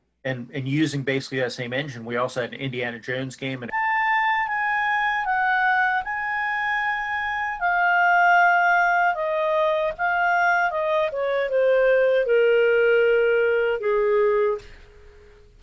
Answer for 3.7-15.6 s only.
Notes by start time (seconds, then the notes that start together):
3.70 A5
4.48 G#5
5.24 F#5
6.04 G#5
7.59 F5
9.14 D#5
9.97 F5
10.70 D#5
11.12 C#5
11.49 C5
12.25 A#4
13.80 G#4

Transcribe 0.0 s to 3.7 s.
And, and using basically that same engine, we also had an Indiana Jones game and